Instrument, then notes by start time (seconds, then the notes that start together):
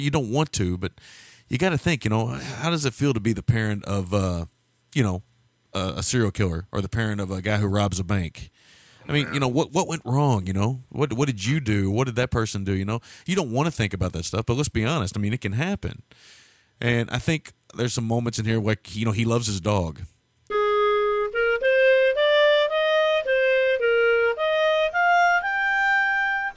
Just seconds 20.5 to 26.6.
clarinet
20.50 G#4
21.33 A#4
21.61 C5
22.15 D5
22.69 D#5
23.25 C5
23.79 A#4
24.36 D#5
24.92 F5
25.42 G5